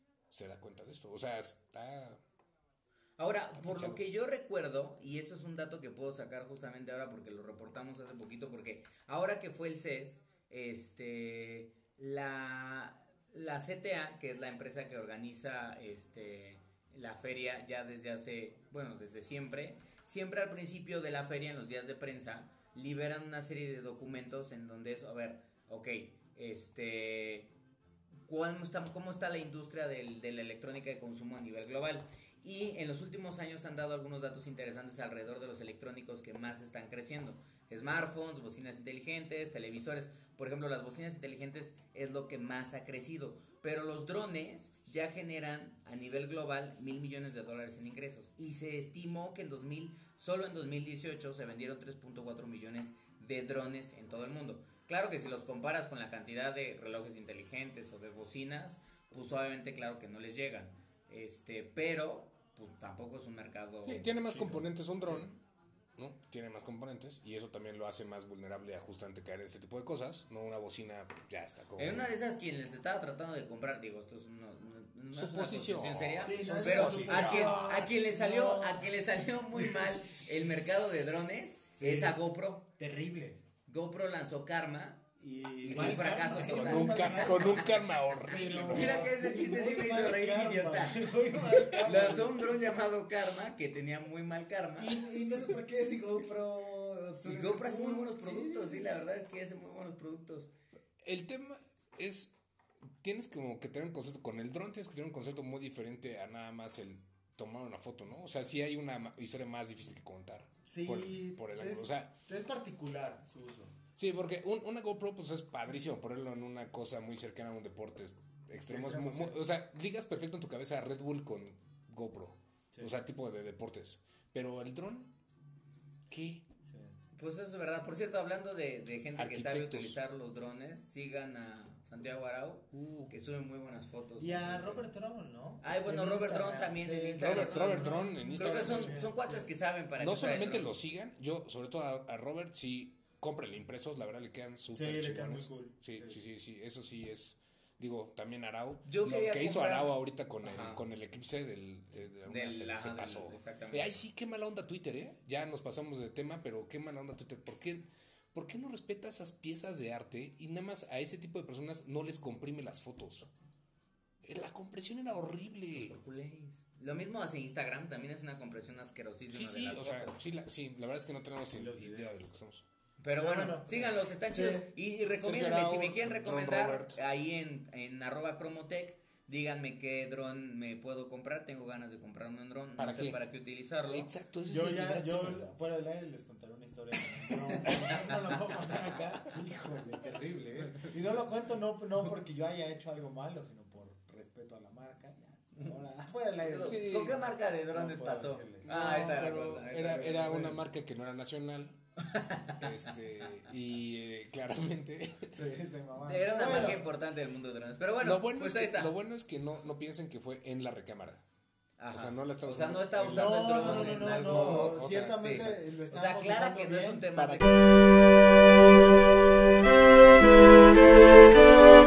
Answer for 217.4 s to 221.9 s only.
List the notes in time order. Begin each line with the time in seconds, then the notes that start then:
217.40 G3 G4 B4 D5
219.62 C4 C5 E5
220.20 G#3 E4 B4
220.74 A3 A4 C5
221.33 B3 D4 D5
221.57 G#4